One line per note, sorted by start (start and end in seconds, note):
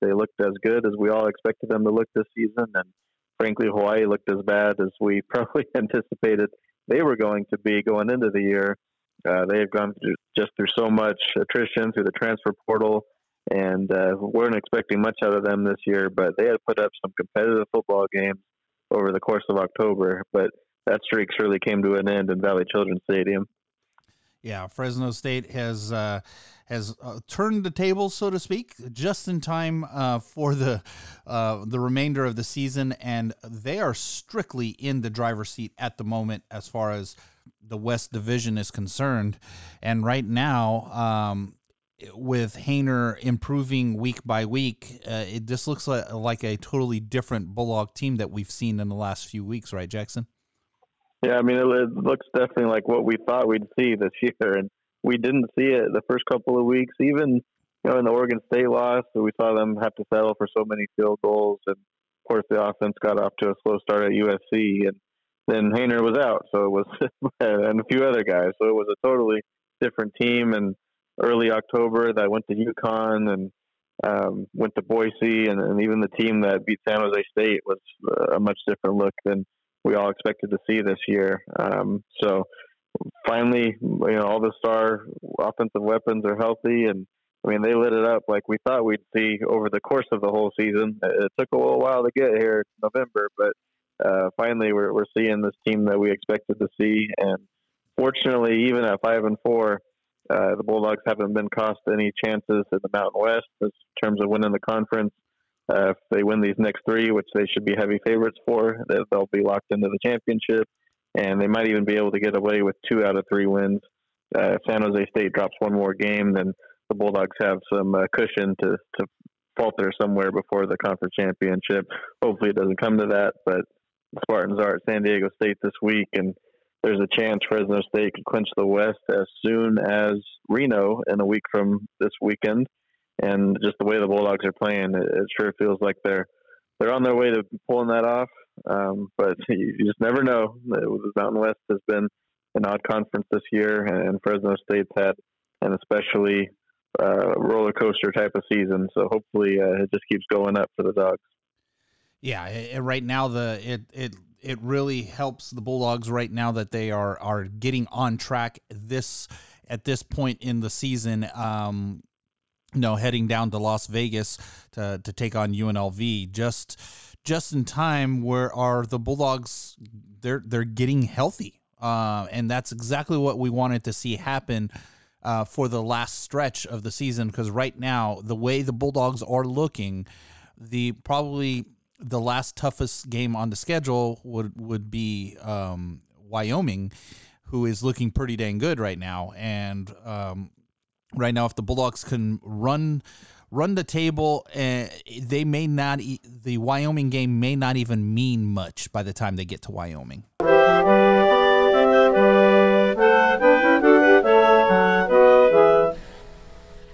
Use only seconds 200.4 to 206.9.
200.40 200.61 E3
200.40 202.96 G4
200.40 200.85 C5
200.40 200.83 E5
200.66 200.85 F3
200.83 201.27 G3
200.83 201.26 B4
200.83 201.67 D5
201.26 201.70 B3
201.26 201.89 D5
201.72 202.15 C4
201.72 202.11 E5
201.90 202.11 C5
202.11 202.94 G3
202.11 202.97 B4
202.11 202.95 D5
202.94 203.36 A3
202.94 203.39 A4
202.94 203.39 C5
202.94 203.38 F#5
203.38 203.61 B3
203.38 203.60 D4
203.38 203.81 B4
203.38 203.80 G5
203.60 203.80 C#4
203.60 203.81 E4
203.80 204.23 D4
203.80 204.02 F#4
203.80 204.00 A4
203.80 204.22 F#5
204.00 204.22 G4
204.00 204.21 B4
204.22 204.65 A3
204.22 205.07 A4
204.22 205.06 C#5
204.22 204.64 E5
204.68 205.08 F#3
204.68 205.09 F#5
205.06 205.50 B3
205.06 205.49 F#4
205.06 205.90 B4
205.06 205.51 D#5
205.49 205.92 E3
205.49 205.91 G#4
205.49 205.93 E5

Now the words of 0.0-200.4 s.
They looked as good as we all expected them to look this season, and frankly, Hawaii looked as bad as we probably anticipated they were going to be going into the year. Uh, they have gone through, just through so much attrition through the transfer portal, and uh, weren't expecting much out of them this year. But they had put up some competitive football games over the course of October. But that streak surely came to an end in Valley Children's Stadium. Yeah, Fresno State has uh, has uh, turned the tables, so to speak, just in time uh, for the uh, the remainder of the season, and they are strictly in the driver's seat at the moment as far as the West Division is concerned. And right now, um, with Haener improving week by week, uh, it just looks like, like a totally different Bulldog team that we've seen in the last few weeks, right, Jackson? Yeah, I mean, it, it looks definitely like what we thought we'd see this year, and we didn't see it the first couple of weeks. Even you know, in the Oregon State loss, we saw them have to settle for so many field goals, and of course, the offense got off to a slow start at USC, and then Haener was out, so it was and a few other guys, so it was a totally different team. And early October, that went to UConn and um, went to Boise, and, and even the team that beat San Jose State was a much different look than we all expected to see this year. Um, so finally, you know, all the star offensive weapons are healthy, and I mean they lit it up like we thought we'd see over the course of the whole season. It took a little while to get here November, but uh, finally we're we're seeing this team that we expected to see, and fortunately, even at five and four. Uh, the Bulldogs haven't been cost any chances in the Mountain West in terms of winning the conference. Uh, if they win these next three, which they should be heavy favorites for, they'll be locked into the championship, and they might even be able to get away with two out of three wins. Uh, if San Jose State drops one more game, then the Bulldogs have some uh, cushion to, to falter somewhere before the conference championship. Hopefully, it doesn't come to that, but the Spartans are at San Diego State this week, and there's a chance Fresno State could clinch the West as soon as Reno in a week from this weekend and just the way the Bulldogs are playing, it, it sure feels like they're they're on their way to pulling that off. Um, but you, just never know. The Mountain West has been an odd conference this year, and Fresno State's had an especially uh, roller coaster type of season. So hopefully, uh, it just keeps going up for the Dogs. Yeah, it, right now the it it it really helps the Bulldogs right now that they are are getting on track this at this point in the season. Um, you know, heading down to Las Vegas to, to take on UNLV just just in time where are the Bulldogs they're they're getting healthy. Uh, and that's exactly what we wanted to see happen uh, for the last stretch of the season because right now the way the Bulldogs are looking, the probably the last toughest game on the schedule would would be um, Wyoming, who is looking pretty dang good right now, and um, right now if the Bulldogs can run run the table, and they may not. The Wyoming game may not even mean much by the time they get to Wyoming.